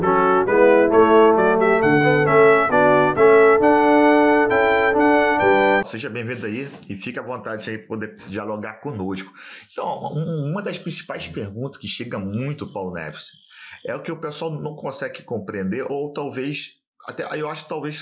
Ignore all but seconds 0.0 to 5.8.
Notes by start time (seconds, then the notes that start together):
0.00 F#3 C#4 F#4 A4
0.46 G#3 B3 E4 B4
0.88 A3 C#5
0.94 A3
1.36 F#3 F#4 D5
1.57 G4 E5
1.81 D3 A4 F#5
2.03 B3
2.24 A3 C#4 E5
2.69 B3 D4 F#4 D5
3.14 A3 C#4 A4 E5
3.59 D4 F#5
4.49 C#4 E4 G5
4.92 D4
4.98 F#5
5.38 G3 B4 G5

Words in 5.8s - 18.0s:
Seja bem-vindo aí e fique à vontade aí para poder dialogar conosco. Então, um, uma das principais perguntas que chega muito, Paulo Neves, é o que o pessoal não consegue compreender ou talvez até eu acho que talvez